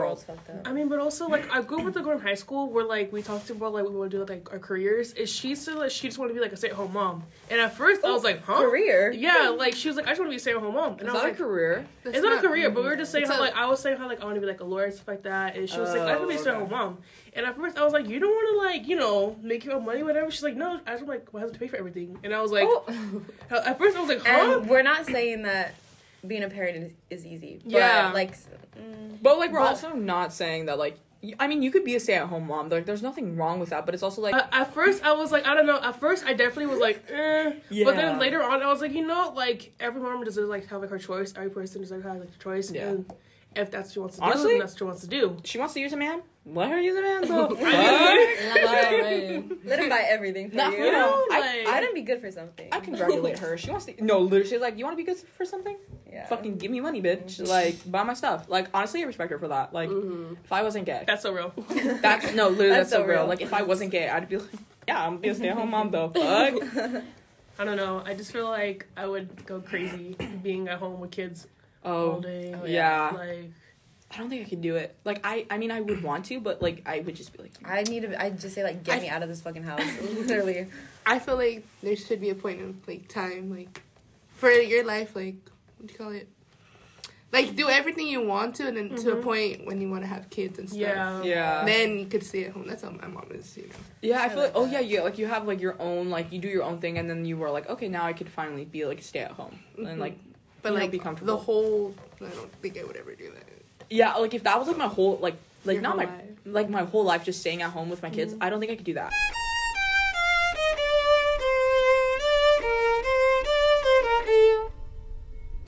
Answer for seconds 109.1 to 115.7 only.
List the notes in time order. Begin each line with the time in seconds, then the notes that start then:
109.10 G#5
109.33 A#5
109.74 G5
110.13 F5
110.55 D#5
110.77 D5
111.39 C5
112.19 D5
112.61 A#4
113.03 C5
113.44 D5
113.83 C5
114.02 A#4
114.26 A4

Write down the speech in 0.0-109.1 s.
world's fucked up. I mean, but also like I grew up with a girl in high school where like we talked about like we want to do with like our careers. Is she said like she just want to be like a stay at home mom, and at first I oh, was like, huh? Career. Yeah, like she was like, I just want to be a stay at home mom, and Is I was that like, a career? That's It's not, a career, but we were just saying how a- like I was saying how like I want to be like a lawyer and stuff like that, and she was like I want to be a Oh, stay-at-home okay. mom. And at first I was like, you don't want to like you know make your own money, whatever. She's like, no, I just want like my husband to pay for everything. And I was like, Oh. at first I was like, huh? And we're not saying that being a parent is, is easy. But Yeah. Like. Mm, But like we're But- also not saying that like I mean you could be a stay at home mom. Like there's nothing wrong with that, but it's also like Uh, at first, I was like, I don't know. At first, I definitely was like, eh. But then later on, I was like, you know, like every mom deserves like have like her choice. Every person deserves to have like a choice. Yeah. And if that's what she wants to do, Honestly- then that's what she wants to do. she wants to use a man. Let her use a man. So fuck. Right. let him buy everything for Not you. for now. I, like- I, Wouldn't be good for something. I congratulate her. She wants to. No, literally, she's like, you want to be good for something? Yeah. Fucking give me money, bitch. Mm-hmm. Like buy my stuff. Like honestly, I respect her for that. Like mm-hmm. if I wasn't gay, That's so real. that's no, literally, that's, That's so so real. real. Like if I wasn't gay, I'd be like, yeah, I'm gonna be a stay at home mom though. Fuck. I don't know. I just feel like I would go crazy being at home with kids all Oh, day. Oh, yeah. Like, I don't think I could do it. Like I, I mean, I would want to, but like I would just be like, I need to. I just say like, get I- me out of this fucking house. Literally. I feel like there should be a point in like time, like for your life, like what do you call it? like do everything you want to, and then to a mm-hmm. point when you want to have kids and stuff. Yeah. Yeah. Then you could stay at home. That's how my mom is, you know. Yeah, I feel like, like oh yeah, yeah, like you have like your own like you do your own thing, and then you were like, okay, now I could finally be like stay at home and like, mm-hmm. But you know, like be comfortable. the whole, I don't think I would ever do that. yeah, like if that was like my whole like like Your not my life. like my whole life just staying at home with my kids, mm-hmm. I don't think I could do that.